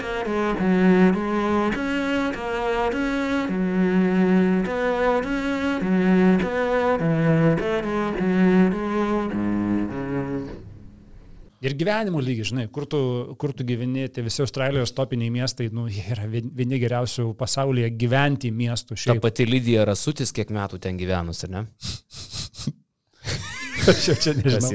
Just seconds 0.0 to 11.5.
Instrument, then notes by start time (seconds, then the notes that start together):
cello
0.00 A#3
0.25 G#3
0.59 F#3
1.14 G#3
1.75 C#4
2.34 A#3
2.92 C#4
3.48 F#3
4.65 B3
5.23 C#4
5.81 F#3
6.42 B3
6.99 E3
7.60 A3
7.83 G#3
8.19 F#3
8.72 G#3
9.32 G#2
9.89 C#3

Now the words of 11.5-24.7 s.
Ir gyvenimo lygis, žinai, kur tu, kur tu gyveni, tai visi Australijos topiniai miestai, nu, jie yra vien- vieni geriausių pasaulyje gyventi miestų. Ta Šiaip pati Lydija Rasutis, kiek metų ten gyvenus, ar ne? aš jau čia Kas nežinau.